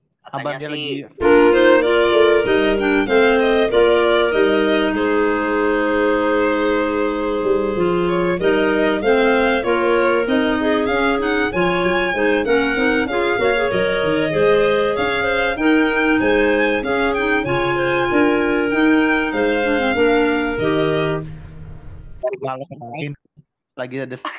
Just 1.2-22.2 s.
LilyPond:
<<
  \new Staff \with { instrumentName = "violin" } { \time 4/4 \tempo 4 = 96 ais'8 c''8 d''4 dis''8 g''8 f''8 dis''8 | d''4 dis''4 c''2~ | c''2. cis''8 dis''8~ | dis''8 f''4 cis''4 dis''4 f''8 |
fis''8 gis''4. fis''4 f''4 | dis''2 f''4 g''4 | gis''4 f''8 g''8 gis''2 | g''4 f''2 dis''4 | }
  \new Staff \with { instrumentName = "clarinet" } { \time 4/4 f'4 ais'2 c''4 | ais'2 gis'2~ | gis'2.~ gis'8 ais'8~ | ais'8 c''4 ais'4. gis'4~ |
gis'8 cis''4 c''8 ais'4 gis'8 cis''8~ | cis''4 c''4 cis''8 c''8 ais'4 | c''4 gis'4 cis''8 c''8 ais'4~ | ais'4 c''4 ais'2 | }
  \new Staff \with { instrumentName = "clarinet" } { \time 4/4 d'8 dis'8 f'4 dis'8 d'8 c'4 | f'4 dis'2.~ | dis'2~ dis'8 f'4 dis'8~ | dis'8 c'4 f'4 dis'4 cis'8 |
dis'8 f'4 dis'8 cis'8 dis'8 f'8 fis'16 gis'16 | ais'4 gis'2 dis'4~ | dis'4 cis'8 dis'8 f'2 | dis'4. d'16 c'16 d'4 g'4 | }
  \new Staff \with { instrumentName = "tuba" } { \time 4/4 ais4. a8 g4 a4 | ais4 g4 gis2~ | gis2 g8 f4 g8~ | g8 a4 ais4 c'4 cis'8~ |
cis'8 f8 fis8 gis8 ais8 c'8 cis'8 ais8 | fis8 dis8 gis4 cis'4 dis'4 | gis4 cis'4 cis4 d'4 | dis'4 gis4 ais4 dis4 | }
>>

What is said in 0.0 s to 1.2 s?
katanya dia sih